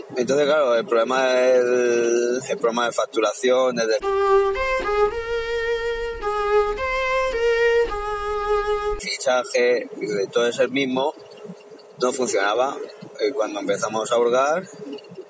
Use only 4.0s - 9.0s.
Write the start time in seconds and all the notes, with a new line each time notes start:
4.02 G4
4.54 C5
4.83 G#4
5.11 A#4
6.21 G#4
6.77 C5
7.32 A#4
7.88 G#4